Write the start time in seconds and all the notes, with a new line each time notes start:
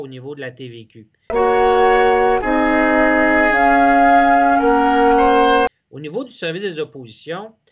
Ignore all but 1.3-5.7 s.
1.30 A#3 F#4 C#5 F#5
2.40 C4 D#4 G#4 D#5
3.50 C#4 F5
4.58 A#3 A#4 F#5
5.17 C5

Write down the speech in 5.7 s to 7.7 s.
Au niveau du service des oppositions,